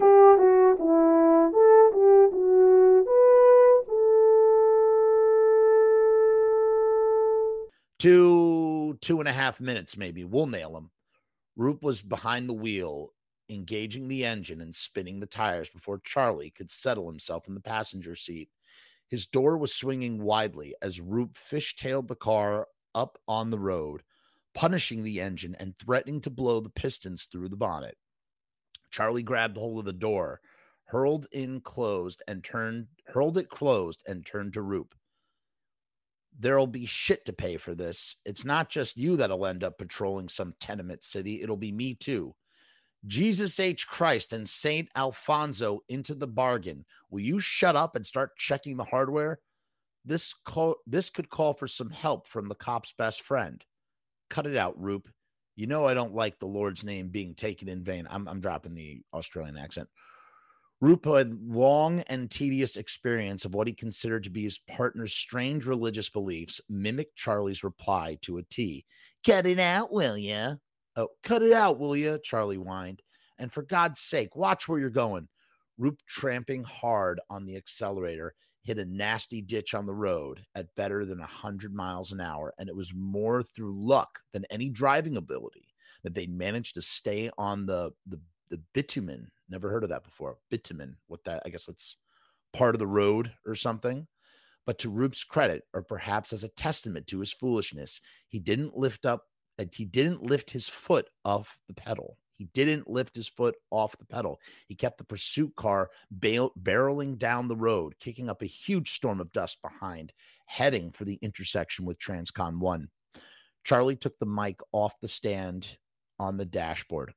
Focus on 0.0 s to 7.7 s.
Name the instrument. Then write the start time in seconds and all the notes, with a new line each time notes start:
horn
0.00 G4
0.38 F#4
0.79 E4
1.52 A4
1.92 G4
2.32 F#4
3.06 B4
3.87 A4